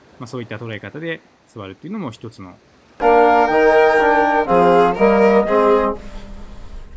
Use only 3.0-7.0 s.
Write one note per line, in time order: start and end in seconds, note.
3.00 3.48 A#3
3.00 3.49 D4
3.00 4.47 A#4
3.00 3.46 F5
3.46 4.47 D#3
3.46 3.98 D#4
3.46 4.45 G5
3.99 4.45 D4
4.45 4.97 F3
4.45 4.94 C4
4.45 4.94 G#4
4.45 4.95 F5
4.94 5.45 G3
4.94 5.47 A#3
4.94 5.43 A#4
4.94 5.94 D#5
5.45 5.94 G#3
5.45 5.96 C4
5.45 5.96 G#4